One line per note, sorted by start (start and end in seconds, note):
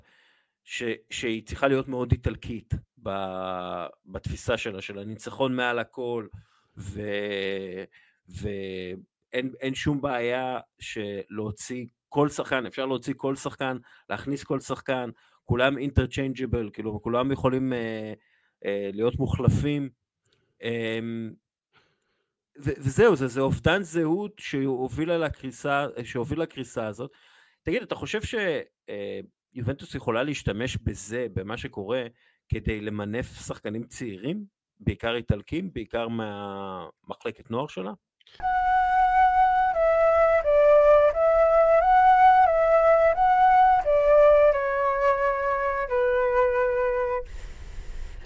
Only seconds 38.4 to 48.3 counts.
38.40 39.73 F#5
39.73 40.41 E5
40.43 41.11 D5
41.13 41.81 E5
41.81 42.46 F#5
42.46 43.14 E5
43.14 43.82 F#5
43.84 44.52 D5
44.52 45.88 C#5
45.88 47.25 B4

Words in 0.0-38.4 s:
ש, שהיא צריכה להיות מאוד איטלקית בתפיסה שלה, של הניצחון מעל הכל, ו, ואין שום בעיה להוציא כל שחקן, אפשר להוציא כל שחקן, להכניס כל שחקן, כולם interchangeable, כאילו כולם יכולים אה, אה, להיות מוחלפים. אה, וזהו, זה, זה אובדן זהות שהובילה לקריסה, שהובילה לקריסה הזאת. תגיד, אתה חושב שיובנטוס יכולה להשתמש בזה, במה שקורה, כדי למנף שחקנים צעירים? בעיקר איטלקים, בעיקר מהמחלקת נוער שלה?